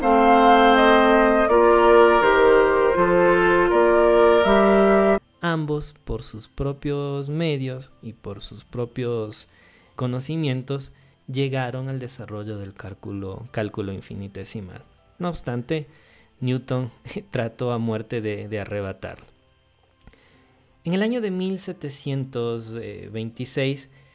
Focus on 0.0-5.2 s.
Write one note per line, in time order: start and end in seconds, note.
0.00 1.48 A3
0.00 1.48 C4
0.00 1.49 C5
0.00 0.75 F5
0.75 1.48 D#5
1.48 2.21 A#3
1.48 2.21 F4
1.48 2.97 A#4
1.48 2.22 D5
2.21 2.95 D#3
2.21 2.93 G4
2.21 3.70 C5
2.93 3.70 F3
2.93 4.42 F4
2.93 3.69 A4
3.69 4.44 A#3
3.69 5.17 A#4
3.69 4.44 D5
4.44 5.18 G3
4.44 5.18 G4
4.44 5.18 E5